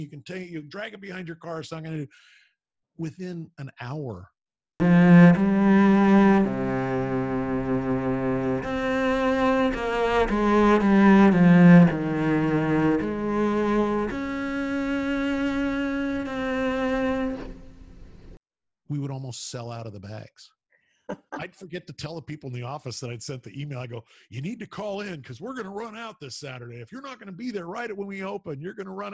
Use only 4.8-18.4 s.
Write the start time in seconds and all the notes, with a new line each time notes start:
4.80 F3
5.36 G3
6.45 C3
8.63 C4
9.74 A#3
10.29 G#3
10.81 G3
11.32 F3
11.90 D#3
13.00 G#3
14.10 C#4
16.26 C4